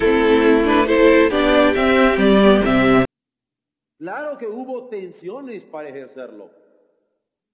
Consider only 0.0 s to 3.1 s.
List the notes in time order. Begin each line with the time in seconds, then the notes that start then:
0.00 A3 C4 E4 A4
0.64 D4 B4
0.86 E4 A4 C5
1.29 B3 D4 G4 D5
1.74 C4 E5
2.17 G3 D5
2.43 B3
2.62 C3 C4 E5